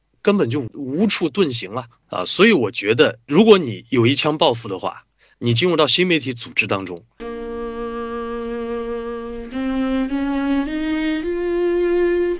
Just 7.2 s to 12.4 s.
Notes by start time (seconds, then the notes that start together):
7.20 A#3
9.52 C4
10.09 C#4
10.66 D#4
11.23 F4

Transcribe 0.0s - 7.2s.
根本就无处遁形了啊！所以我觉得，如果你有一腔抱负的话，你进入到新媒体组织当中，